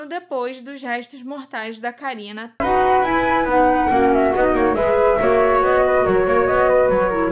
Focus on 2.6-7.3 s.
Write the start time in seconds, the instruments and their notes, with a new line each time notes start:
2.60 double bass D#4, clarinet F#4, flute B4 F#5
3.02 double bass E4, clarinet E4, flute G#5
3.44 double bass B3, clarinet D#4, flute F#5
3.89 double bass A#3, clarinet C#4, flute F#4
4.13 flute E5
4.35 double bass B3, clarinet D#4, flute D#5
4.53 double bass A#3, flute C#5
4.74 double bass G#3, clarinet G#4, flute B4 E5
5.18 double bass A#3, clarinet F#4, flute C#5
5.62 double bass B3, flute D#5
5.86 flute B4
6.03 double bass F#3, flute A#4 C#5
6.26 double bass A#3, flute C#5
6.46 double bass B3, flute D#5
6.68 flute B4
6.89 double bass F#3, flute C#5
7.08 clarinet E4, flute A#4